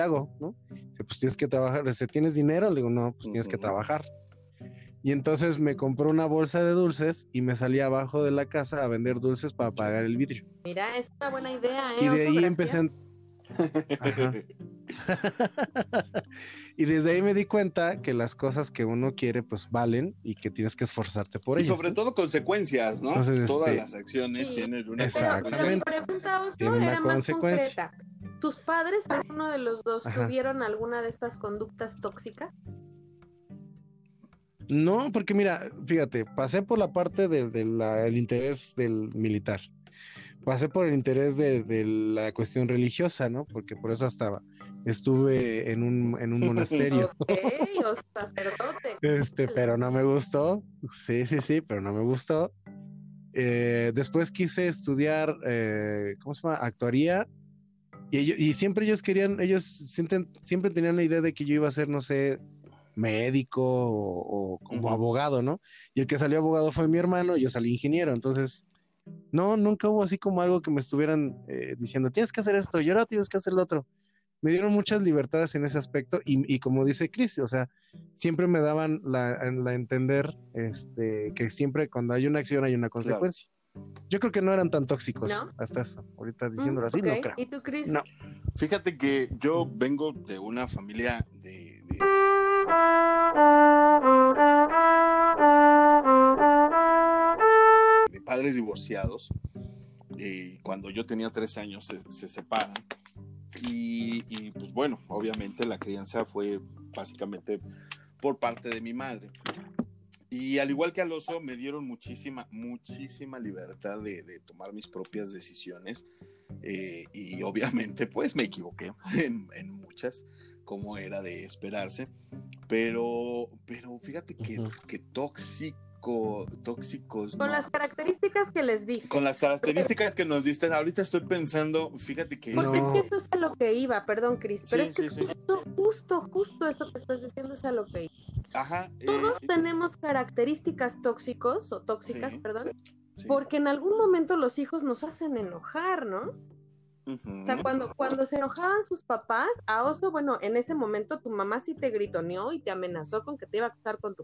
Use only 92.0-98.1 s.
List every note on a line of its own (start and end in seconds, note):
92.00 92.67 G4
92.68 93.35 E4
93.35 94.01 D4
94.01 94.35 C4
94.35 94.69 D4
94.70 95.37 E4
95.37 96.03 D4
96.03 96.37 C4
96.38 96.70 D4
96.70 97.38 E4
97.39 98.07 A4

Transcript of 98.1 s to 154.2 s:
padres divorciados. Y cuando yo tenía tres años se, separan. Y, pues bueno, obviamente la crianza fue básicamente por parte de mi madre. Y al igual que al oso, me dieron muchísima, muchísima libertad de, tomar mis propias decisiones. Eh, y obviamente, pues me equivoqué en, muchas, como era de esperarse. Pero, pero fíjate que, que tóxico, tóxicos. Con las características que les dije. Con las características que nos diste. Ahorita estoy pensando, fíjate que. Porque es que eso es a lo que iba, perdón, Cris. Pero es que es justo, justo, justo eso que estás diciendo es a lo que iba. Ajá. Todos eh, tenemos características tóxicos o tóxicas, perdón, porque en algún momento los hijos nos hacen enojar, ¿no? O sea, cuando, cuando se enojaban sus papás, a Oso, bueno, en ese momento tu mamá sí te gritoneó y te amenazó con que te iba a acostar con tu